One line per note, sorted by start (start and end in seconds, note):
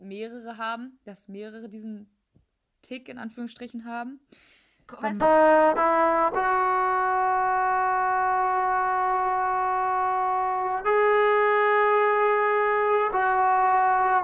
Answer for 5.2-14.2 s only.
5.20 5.76 D#4
5.76 6.32 E4
6.34 10.84 F#4
10.84 13.11 G#4
13.12 14.23 F#4